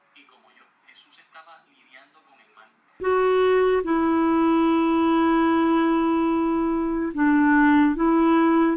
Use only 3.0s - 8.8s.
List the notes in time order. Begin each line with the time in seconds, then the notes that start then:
3.00 F#4
3.83 E4
7.14 D4
7.95 E4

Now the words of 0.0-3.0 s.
y como yo. Jesús estaba lidiando con el mal.